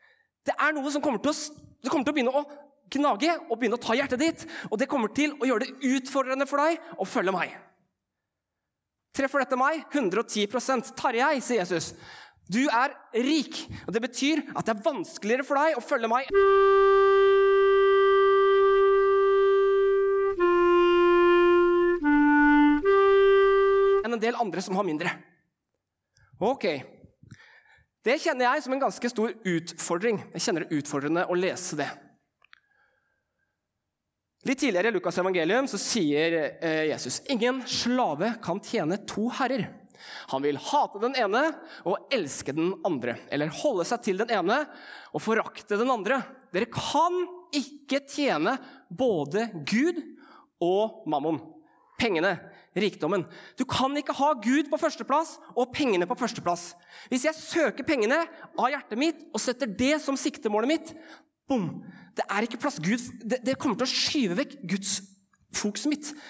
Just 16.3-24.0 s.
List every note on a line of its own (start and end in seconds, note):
16.30 20.35 G4
20.36 21.98 F4
21.99 22.80 D4
22.82 24.03 G4